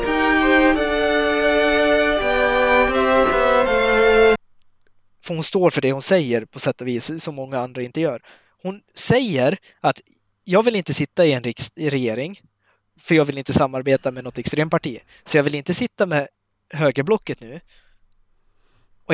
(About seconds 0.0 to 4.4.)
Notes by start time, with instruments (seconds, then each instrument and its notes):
0.00 cello D#4, viola G4, violin A#4 G5
0.40 violin C5
0.74 cello D4, viola A4, violin D5 F#5
2.16 cello B3, viola G4, violin G5
2.87 cello C4, violin C5
2.94 violin E5
3.31 cello B3
3.65 cello A3, viola A4, violin F5